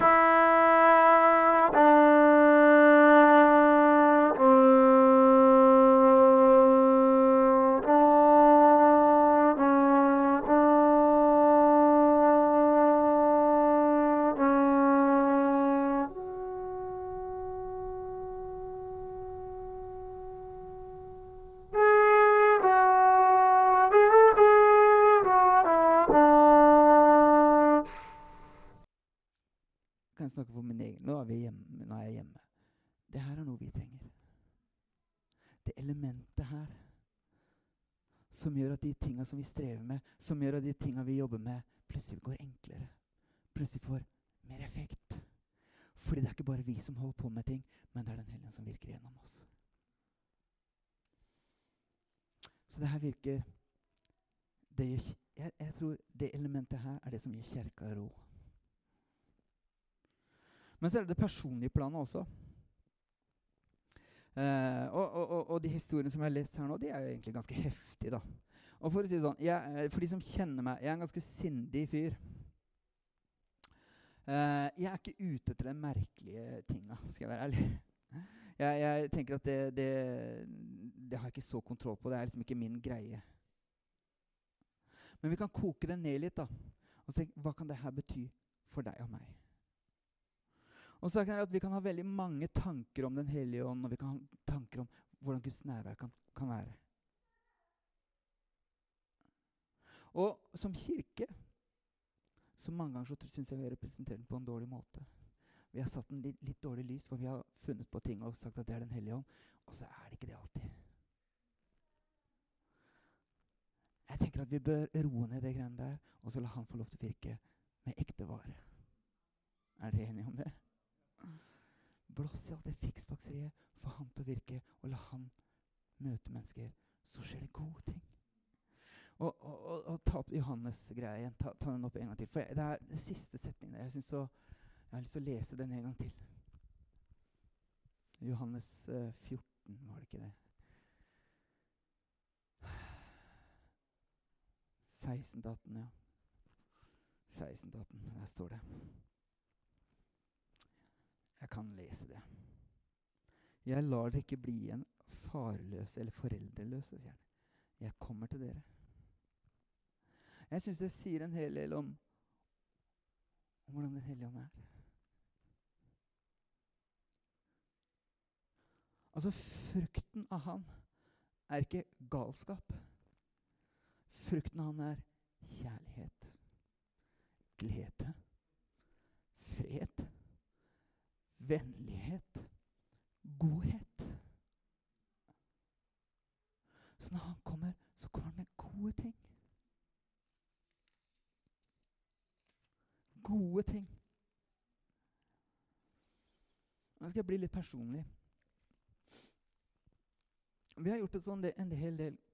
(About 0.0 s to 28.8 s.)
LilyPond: \new Staff \with { instrumentName = "trombone" } { \time 4/4 \tempo 4 = 69 e'2 d'2~ | d'4 c'2.~ | c'4 d'2 cis'4 | d'1~ |
d'8 cis'2 fis'4.~ | fis'1~ | fis'4 gis'4 fis'4. gis'16 a'16 | gis'4 fis'8 e'8 d'2 | }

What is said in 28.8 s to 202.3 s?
Kan jeg snakke for min egen Nå er, vi hjemme, nå er jeg hjemme. Det her er noe vi trenger. Det elementet her som gjør at de tinga som vi strever med, som gjør at de tinga vi jobber med, plutselig går enklere. Plutselig får mer effekt. Fordi det er ikke bare vi som holder på med ting, men det er Den hellige som virker gjennom oss. Så det her virker det gjør, jeg, jeg, tror det elementet her er det som gir kirka ro. Men så er det det personlige planet også. Uh, og, og, og, de historiene som jeg har lest her nå, de er jo egentlig ganske heftige. da. Og For å si det sånn, jeg, eh, for de som kjenner meg, jeg er en ganske sindig fyr. Uh, jeg er ikke ute etter de merkelige tinga, skal jeg være ærlig. Jeg, jeg tenker at det, det, det, har jeg ikke så kontroll på. Det er liksom ikke min greie. Men vi kan koke det ned litt da, og tenke hva kan det her bety for deg og meg. Og så er at Vi kan ha veldig mange tanker om Den hellige ånd, og vi kan ha tanker om hvordan Guds nærvær kan, kan være. Og som kirke så mange ganger så syns jeg vi har representert den på en dårlig måte. Vi har satt den litt, litt dårlig lys, for vi har funnet på ting og sagt at det er Den hellige ånd. Og så er det ikke det alltid. Jeg tenker at vi bør roe ned det greiene der, og så la han få lov til å virke med ekte vare. Er dere enige om det? Blås i alt det fiksfakseriet, få han til å virke, og la han møte mennesker. Så skjer det gode ting. Og, og, og, og ta opp Johannes-greia igjen. Ta, ta, den opp en gang til. For det er den siste setningen. Jeg, så, jeg har lyst til å lese den en gang til. Johannes eh, 14, var det ikke det? 16 18, ja. 16 18, der står det. Jeg kan lese det. Jeg lar dere ikke bli igjen farløse eller foreldreløse, sier han. Jeg kommer til dere. Jeg syns det sier en hel del om, om hvordan Den hellige ånd er. Altså, frukten av han er ikke galskap. Frukten av han er kjærlighet, glede, fred, vennlighet, godhet. Så når han kommer, så kommer han med gode ting. gode ting. Nå skal jeg bli litt personlig. Vi har gjort en hel del